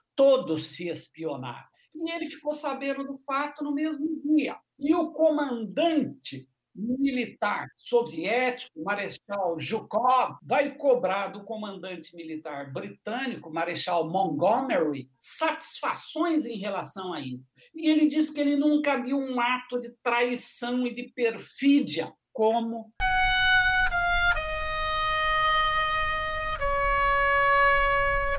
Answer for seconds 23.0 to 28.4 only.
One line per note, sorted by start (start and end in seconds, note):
23.00 23.90 F#5
23.90 24.35 F5
24.35 26.59 D#5
26.59 28.38 C#5